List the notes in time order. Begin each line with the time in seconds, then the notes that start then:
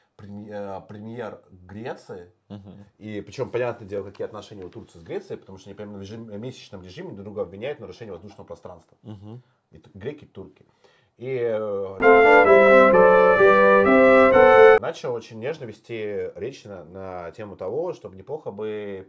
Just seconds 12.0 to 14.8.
12.00 A3 C4 A4 F5
12.23 D4 B4
12.44 G3 E4 C5 E5
12.69 C4
12.91 F#3 A4 D5
13.37 G3 G4 B4
13.85 C4 C5 E5
14.32 B3 A4 F#5
14.55 A3